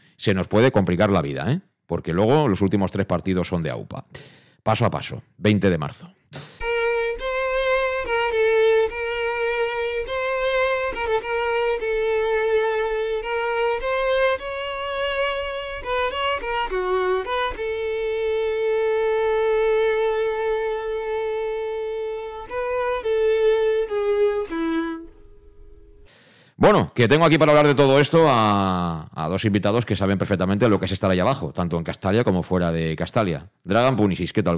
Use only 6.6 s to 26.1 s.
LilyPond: \new Staff \with { instrumentName = "violin" } { \time 4/4 \tempo 4 = 104 ais'4 c''4. ais'8 a'4 | ais'2 c''4. ais'16 a'16 | ais'4 a'2~ a'8 ais'8~ | ais'8 c''4 cis''2~ cis''8 |
b'8 cis''8 ais'8 fis'4 b'8 a'4~ | a'1~ | a'2.~ a'8 b'8~ | b'8 a'4. gis'4 e'4 | }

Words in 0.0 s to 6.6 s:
se nos puede complicar la vida, ¿eh? porque luego los últimos tres partidos son de AUPA. Paso a paso, 20 de marzo.